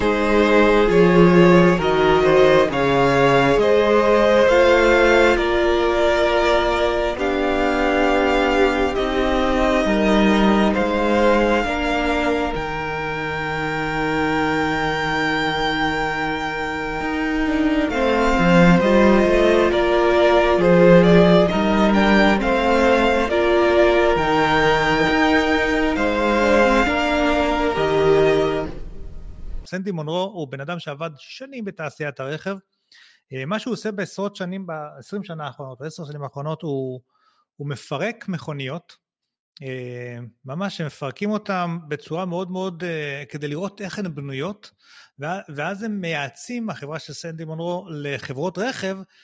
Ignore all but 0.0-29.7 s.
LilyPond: <<
  \new Staff \with { instrumentName = "violin" } { \time 4/4 \tempo 4 = 67 c''4 cis''4 dis''4 f''4 | dis''4 f''4 d''2 | f''2 dis''2 | f''2 g''2~ |
g''1 | f''4 dis''4 d''4 c''8 d''8 | dis''8 g''8 f''4 d''4 g''4~ | g''4 f''2 dis''4 | }
  \new Staff \with { instrumentName = "violin" } { \time 4/4 gis'2 ais'8 c''8 cis''4 | c''2 ais'2 | g'2. ais'4 | c''4 ais'2.~ |
ais'1 | c''2 ais'4 gis'4 | ais'4 c''4 ais'2~ | ais'4 c''4 ais'2 | }
  \new Staff \with { instrumentName = "viola" } { \time 4/4 dis'4 f'4 fis'4 gis'4~ | gis'4 f'2. | d'2 dis'2~ | dis'4 d'4 dis'2~ |
dis'2.~ dis'8 d'8 | c'4 f'2. | dis'8 d'8 c'4 f'4 dis'4~ | dis'4. d'16 c'16 d'4 g'4 | }
  \new Staff \with { instrumentName = "cello" } { \time 4/4 gis4 f4 dis4 cis4 | gis4 a4 ais2 | b2 c'4 g4 | gis4 ais4 dis2~ |
dis2. dis'4 | a8 f8 g8 a8 ais4 f4 | g4 a4 ais4 dis4 | dis'4 gis4 ais4 dis4 | }
>>